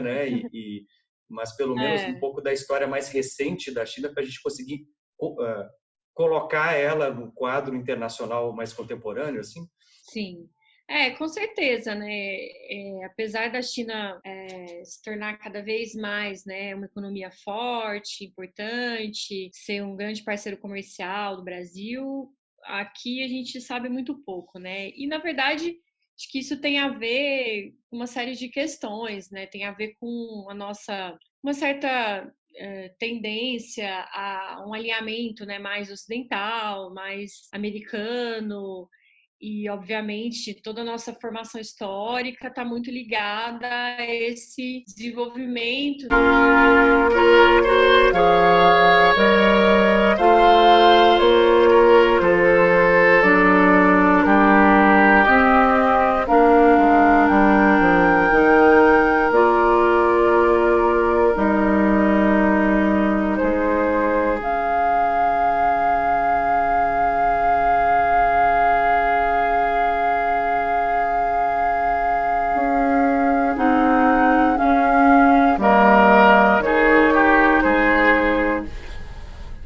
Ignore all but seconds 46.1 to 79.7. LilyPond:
<<
  \new Staff \with { instrumentName = "flute" } { \time 4/4 \tempo 4 = 59 ais'4 cis''4 f''4 dis''4 | f''4 cis''4 c''4 d''4 | ais'4 dis''4 f''4 g''4~ | g''4 d''2 dis''4~ |
dis''4 c''4 f''2~ | f''1~ | f''2. fis''4 | f''4 dis''4 cis''4 c''4 | }
  \new Staff \with { instrumentName = "oboe" } { \time 4/4 f'4 ais'8 c''8 cis''2 | c''4. ais'8 a'2 | g'2 ais'2~ | ais'1~ |
ais'4 gis'2.~ | gis'1~ | gis'1~ | gis'4 ais'4 gis'8 g'8 gis'4 | }
  \new Staff \with { instrumentName = "clarinet" } { \time 4/4 cis'4 f'8 fis'8 gis'4 ais'4 | f'2. d'4~ | d'4 c'4 d'2 | dis'4 f'2 dis'4~ |
dis'2 cis'2~ | cis'1~ | cis'2. dis'4 | cis'4 ais4 dis'2 | }
  \new Staff \with { instrumentName = "bassoon" } { \time 4/4 ais2 f4 g4 | a4 ais4 f4 fis4 | g4 c'4 ais8 gis8 g8 f8 | dis4 ais2 g4~ |
g4 gis4 cis2~ | cis1~ | cis2 cis'4 c'4 | cis'4 g4 dis4 gis4 | }
>>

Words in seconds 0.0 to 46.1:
né? E, e mas pelo menos é. um pouco da história mais recente da China para a gente conseguir uh, colocar ela no quadro internacional mais contemporâneo, assim. Sim. É, com certeza, né? É, apesar da China é, se tornar cada vez mais né, uma economia forte, importante, ser um grande parceiro comercial do Brasil, aqui a gente sabe muito pouco, né? E na verdade, acho que isso tem a ver com uma série de questões, né? Tem a ver com a nossa uma certa é, tendência a um alinhamento né, mais ocidental, mais americano, e obviamente toda a nossa formação histórica está muito ligada a esse desenvolvimento